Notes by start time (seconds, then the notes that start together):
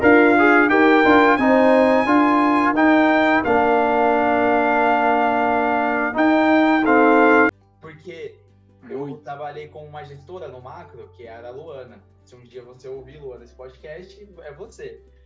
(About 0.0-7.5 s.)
0.00 D4 F4 A#4 F5
0.38 G#4
0.69 D#4 G4 A#4 G5
1.04 D4 F4
1.36 C4 D#4 C5 G#5
2.05 D4 F4 A#4
2.73 D#4 G5
3.44 A#3 D4 F5
6.13 D#4 G5
6.83 C4 A4 F5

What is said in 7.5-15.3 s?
porque eu trabalhei com uma gestora no macro, que era a Luana se um dia você ouvir, Luana, esse podcast, é você.